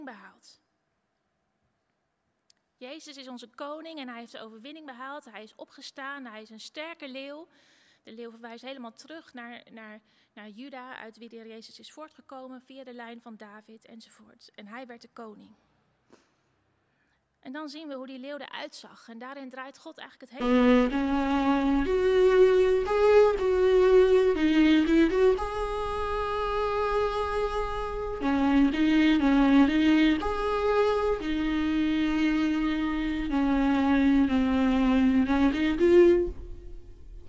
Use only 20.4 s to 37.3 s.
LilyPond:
\new Staff \with { instrumentName = "viola" } { \time 4/4 \tempo 4 = 121 b4 cis'2 fis'4~ | fis'4 gis'4 fis'2 | dis'4 e'8 fis'8 gis'2~ | gis'2.~ gis'8. cis'16~ |
cis'8. dis'4 cis'4 dis'4 gis'16~ | gis'4.~ gis'16 dis'2~ dis'16~ | dis'2 cis'2 | c'2 cis'8 dis'8 f'4 | }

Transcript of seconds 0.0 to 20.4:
behaald. Jezus is onze koning en hij heeft de overwinning behaald. Hij is opgestaan, hij is een sterke leeuw. De leeuw verwijst helemaal terug naar, naar, naar Juda, uit wie de Jezus is voortgekomen, via de lijn van David enzovoort. En hij werd de koning. En dan zien we hoe die leeuw eruit zag. En daarin draait God eigenlijk het